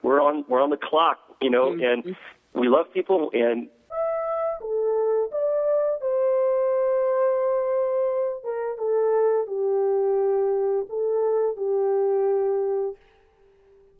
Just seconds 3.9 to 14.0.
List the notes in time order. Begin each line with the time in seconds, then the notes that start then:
3.90 E5
4.60 A4
5.31 D5
6.01 C5
8.43 A#4
8.77 A4
9.47 G4
10.89 A4
11.56 G4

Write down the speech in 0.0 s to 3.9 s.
We're on we're on the clock, you know, mm-hmm. and we love people, and